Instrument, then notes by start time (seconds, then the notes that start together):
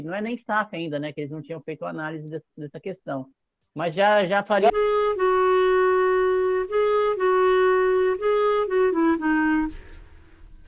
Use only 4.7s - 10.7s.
clarinet
4.70 G#4
5.15 F#4
6.68 G#4
7.16 F#4
8.17 G#4
8.67 F#4
8.92 E4
9.17 D#4